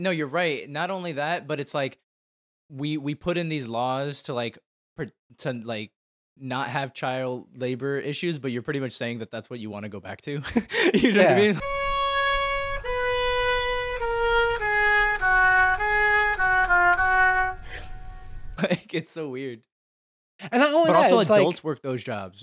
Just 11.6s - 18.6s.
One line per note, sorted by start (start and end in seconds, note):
11.60 12.79 C#5
12.84 14.00 B4
14.00 14.59 A#4
14.59 15.19 G#4
15.20 15.78 F#4
15.78 16.37 G#4
16.37 16.67 F#4
16.67 16.96 F4
16.96 17.55 F#4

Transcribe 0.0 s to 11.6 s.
No, you're right. Not only that, but it's like we we put in these laws to like to like not have child labor issues, but you're pretty much saying that that's what you want to go back to. you know what I mean?